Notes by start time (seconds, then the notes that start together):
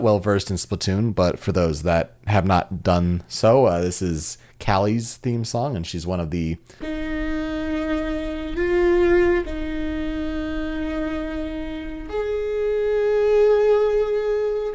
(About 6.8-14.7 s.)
6.82 D#4
8.56 F4
9.45 D#4
12.09 G#4